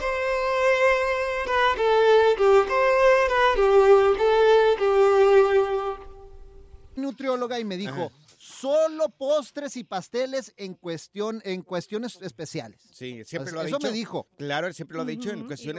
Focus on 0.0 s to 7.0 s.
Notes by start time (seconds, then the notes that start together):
0.00 C5
1.46 B4
1.77 A4
2.37 G4
2.69 C5
3.28 B4
3.56 G4
4.18 A4
4.78 G4